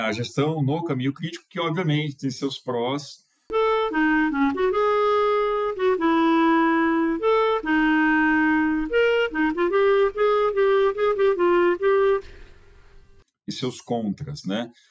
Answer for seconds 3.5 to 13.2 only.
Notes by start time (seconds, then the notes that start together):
3.50 A4
3.91 D#4
4.31 C#4
4.54 F#4
4.71 G#4
5.76 F#4
5.97 E4
7.19 A4
7.63 D#4
8.89 A#4
9.31 D#4
9.55 F4
9.70 G4
10.14 G#4
10.53 G4
10.94 G#4
11.16 G4
11.35 F4
11.79 G4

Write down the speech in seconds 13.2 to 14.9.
e seus contras, né?